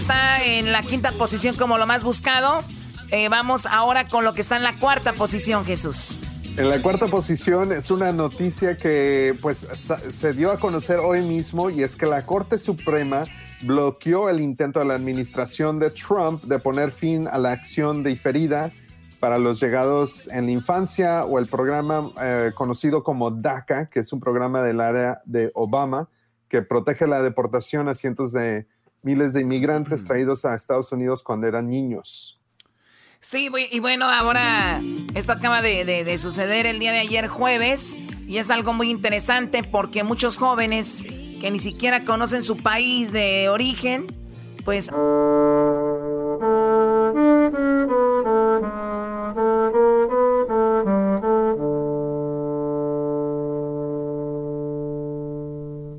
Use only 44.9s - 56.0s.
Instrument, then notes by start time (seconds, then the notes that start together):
bassoon
44.90 D3
46.39 A3
47.13 D4
47.52 C#4
47.87 B3
48.23 A3
48.60 G#3
49.34 A3
49.71 A#3
50.07 B3
50.48 A3
50.84 G3
51.20 A3
51.55 D3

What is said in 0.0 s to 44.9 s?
está en la quinta posición como lo más buscado. Eh, vamos ahora con lo que está en la cuarta posición, Jesús. En la cuarta posición es una noticia que pues se dio a conocer hoy mismo y es que la Corte Suprema bloqueó el intento de la administración de Trump de poner fin a la acción diferida para los llegados en la infancia o el programa eh, conocido como DACA, que es un programa del área de Obama que protege la deportación a cientos de miles de inmigrantes traídos a Estados Unidos cuando eran niños. Sí, y bueno, ahora esto acaba de, de- de suceder el día de ayer jueves y es algo muy interesante porque muchos jóvenes que ni siquiera conocen su país de origen, pues